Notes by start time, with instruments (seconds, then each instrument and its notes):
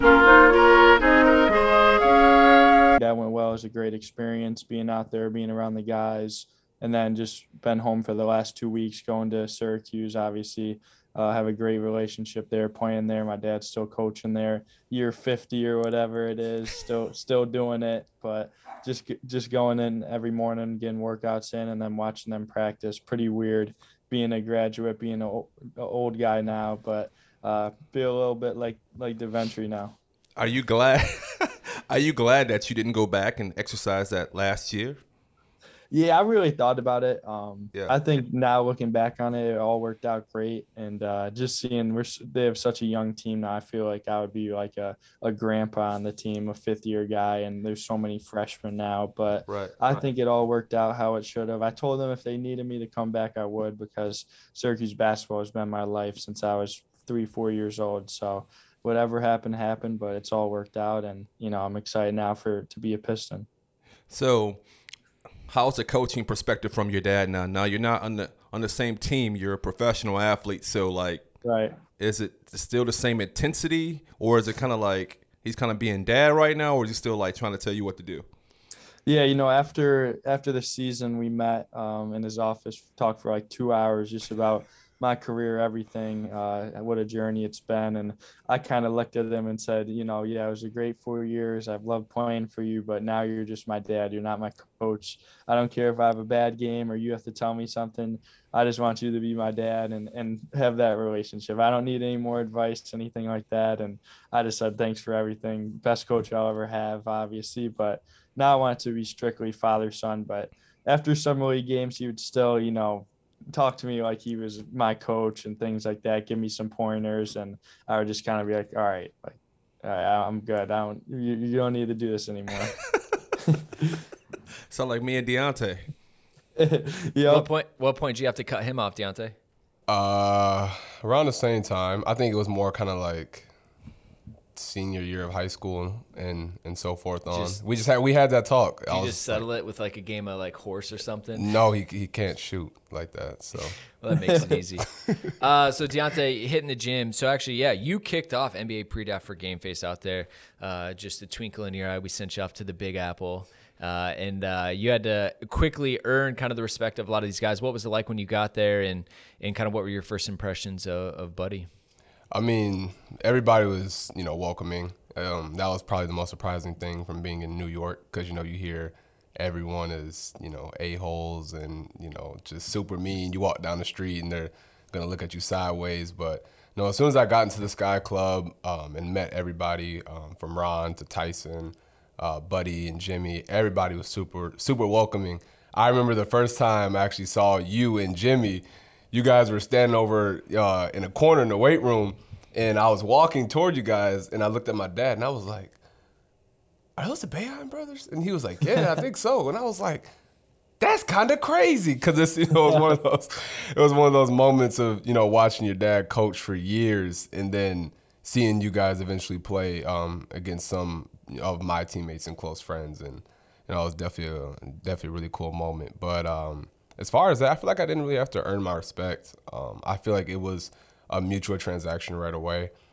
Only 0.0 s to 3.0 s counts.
0.00 bassoon A#3, clarinet C#4, oboe F4, flute A#4
0.24 clarinet D#4, flute C5
0.48 clarinet F4, oboe A#4, flute C#5
0.98 bassoon C4, clarinet D#4, oboe G#4, flute D#5
1.24 oboe A#4
1.48 bassoon G#3, clarinet G#4, oboe C5
1.99 bassoon C#4, oboe C#5, flute F5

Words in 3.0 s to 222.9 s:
That went well. It was a great experience being out there, being around the guys, and then just been home for the last two weeks, going to Syracuse. Obviously, uh, have a great relationship there, playing there. My dad's still coaching there, year 50 or whatever it is, still still doing it, but just just going in every morning, getting workouts in, and then watching them practice. Pretty weird being a graduate, being an old, old guy now, but uh, feel a little bit like like DeVentry now. are you glad? are you glad that you didn't go back and exercise that last year? Yeah, I really thought about it. Um, Yeah. I think now looking back on it, it all worked out great. And uh, just seeing we're they have such a young team now, I feel like I would be like a, a grandpa on the team, a fifth year guy, and there's so many freshmen now. But Right. I think it all worked out how it should have. I told them if they needed me to come back, I would because Syracuse basketball has been my life since I was three, four years old. So whatever happened, happened, but it's all worked out. And, you know, I'm excited now for to be a Piston. So, how's the coaching perspective from your dad now? Now you're not on the on the same team. You're a professional athlete. So, like, Right. is it still the same intensity, or is it kind of like he's kind of being dad right now, or is he still like trying to tell you what to do? Yeah, you know, after after the season, we met um, in his office, talked for like two hours, just about my career, everything, uh, what a journey it's been, and I kind of looked at him and said, you know, yeah, it was a great four years. I've loved playing for you, but now you're just my dad. You're not my coach. I don't care if I have a bad game or you have to tell me something. I just want you to be my dad and and have that relationship. I don't need any more advice, anything like that. And I just said thanks for everything. Best coach I'll ever have, obviously, but now I want it to be strictly father son. But after summer league games, he would still, you know, talk to me like he was my coach and things like that. Give me some pointers, and I would just kind of be like, all right, like, all right, I'm good. I don't, you, you don't need to do this anymore. Sound like me and Deontay. yeah, What point? What point do you have to cut him off, Deontay? uh, around the same time, I think it was more kind of like senior year of high school and and so forth on. Just- we just had we had that talk. You was just settle it with like a game of like horse or something. no, he he can't shoot like that. So Well, that makes it easy. Uh, so Deontay hitting the gym. So actually, yeah, you kicked off NBA pre-draft for Game Face out there. Uh, just a twinkle in your eye, we sent you off to the Big Apple, uh, and uh, you had to quickly earn kind of the respect of a lot of these guys. What was it like when you got there, and and kind of what were your first impressions of, of Buddy? I mean, everybody was, you know, welcoming. Um, that was probably the most surprising thing from being in New York because, you know, you hear everyone is, you know, a-holes and, you know, just super mean. You walk down the street and they're going to look at you sideways. But, know, as soon as I got into the Sky Club um, and met everybody um, from Ron to Tyson, uh, Buddy and Jimmy, everybody was super, super welcoming. I remember the first time I actually saw you and Jimmy you guys were standing over uh, in a corner in the weight room, and I was walking toward you guys, and I looked at my dad, and I was like, "Are those the Boeheim brothers?" And he was like, "Yeah, I think so." And I was like, that's kind of crazy because it's you know it was one of those it was one of those moments of you know watching your dad coach for years and then seeing you guys eventually play um, against some of my teammates and close friends and you know it was definitely a definitely a really cool moment but um, as far as that I feel like I didn't really have to earn my respect um, I feel like it was a mutual transaction right away